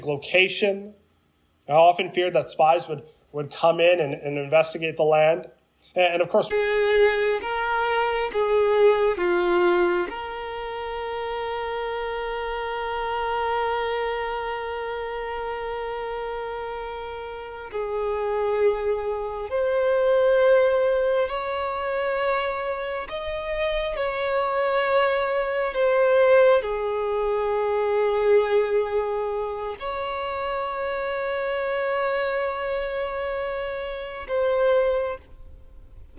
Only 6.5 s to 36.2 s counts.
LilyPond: \new Staff \with { instrumentName = "violin" } { \time 4/4 \tempo 4 = 67 gis'4 ais'4 gis'4 f'4 | ais'1~ | ais'1~ | ais'8 gis'2 c''4.~ |
c''8 cis''2 dis''4 cis''8~ | cis''4. c''4 gis'4.~ | gis'2 cis''2~ | cis''2. c''4 | }